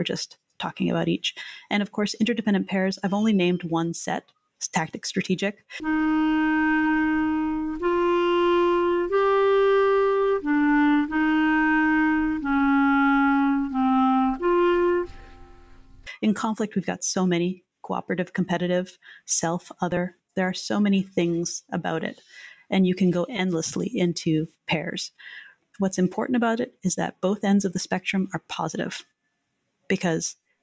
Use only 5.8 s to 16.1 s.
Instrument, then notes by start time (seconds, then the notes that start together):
clarinet
5.80 D#4
7.80 F4
9.09 G4
10.41 D4
11.07 D#4
12.40 C#4
13.70 C4
14.39 F4